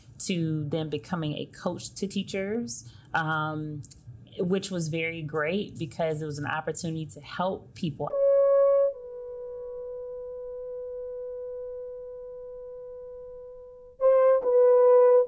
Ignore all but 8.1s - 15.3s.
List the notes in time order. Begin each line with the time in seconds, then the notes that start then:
8.10 C#5
8.93 B4
13.99 C5
14.42 B4